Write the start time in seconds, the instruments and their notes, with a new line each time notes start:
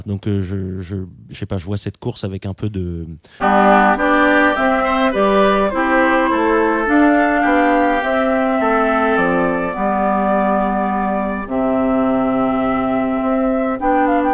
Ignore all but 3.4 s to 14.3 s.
3.40 bassoon G3, clarinet B3, oboe D4, flute G4
3.95 bassoon B3, clarinet D4, oboe G4, flute D5
4.55 clarinet C4, bassoon C4, flute E5
4.83 oboe C5
5.11 bassoon G3, clarinet G4, oboe B4, flute D5
5.69 bassoon C4, clarinet E4, oboe G4, flute C5
6.30 bassoon A3, oboe A4
6.85 clarinet D4, bassoon D4, flute F5
7.41 bassoon B3, oboe G4
8.01 clarinet C4, bassoon C4, flute E5
8.59 bassoon A3, oboe A4
9.16 bassoon F3, flute D5
9.71 bassoon G3, clarinet B3, oboe G4
11.46 bassoon C3, clarinet C4, flute E5
13.21 bassoon C4
13.79 bassoon B3, clarinet D4, flute G5
14.07 flute F5
14.23 flute G5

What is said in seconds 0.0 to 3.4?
Donc, euh, je, je, je sais pas, je vois cette course avec un peu de